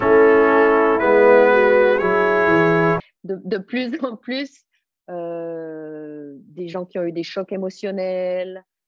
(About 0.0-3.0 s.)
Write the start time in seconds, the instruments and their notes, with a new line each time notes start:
0.00 tuba A3, trombone C#4, horn E4, trumpet A4
0.99 tuba G#3, trombone B3, trumpet B4
1.51 horn F#4
1.98 tuba F#3, trombone E4, horn G#4, trumpet C#5
2.46 tuba E3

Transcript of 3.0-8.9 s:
De, de plus en plus, euh, des gens qui ont eu des chocs émotionnels.